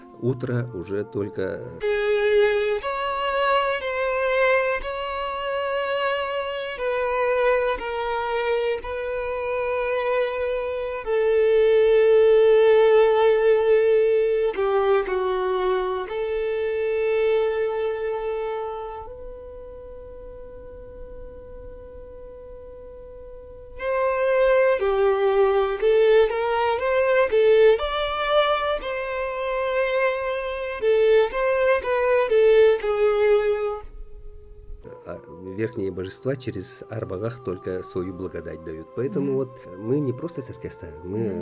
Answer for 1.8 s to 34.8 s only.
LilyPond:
\new Staff \with { instrumentName = "violin" } { \time 4/4 \tempo 4 = 60 gis'4 cis''4 c''4 cis''4~ | cis''4 b'4 ais'4 b'4~ | b'4~ b'16 a'2~ a'8.~ | a'8. g'8 fis'4 a'4.~ a'16~ |
a'4~ a'16 b'2~ b'8.~ | b'2 c''4 g'4 | a'8 ais'8 c''8 a'8 d''4 c''4~ | c''4 a'8 c''8 b'8 a'8 gis'4 | }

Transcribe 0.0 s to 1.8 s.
утро уже только